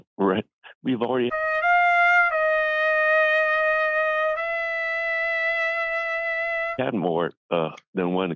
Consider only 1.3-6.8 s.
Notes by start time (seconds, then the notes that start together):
1.30 D#5
1.61 F5
2.31 D#5
4.36 E5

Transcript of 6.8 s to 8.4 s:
had more uh, than one